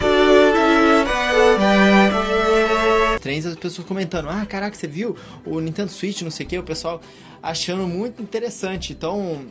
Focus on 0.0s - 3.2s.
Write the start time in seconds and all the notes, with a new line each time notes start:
0.00 D4 F#4 A4 D5
0.52 C#4 E4 E5
1.05 B3 B4 D5 F#5
1.31 A4
1.56 G3 B4 G5
2.10 A3 A4 E5
2.66 C#5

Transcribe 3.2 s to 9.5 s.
trens, as pessoas comentando: Ah, caraca, você viu o Nintendo Switch, não sei o que, o pessoal achando muito interessante. Então,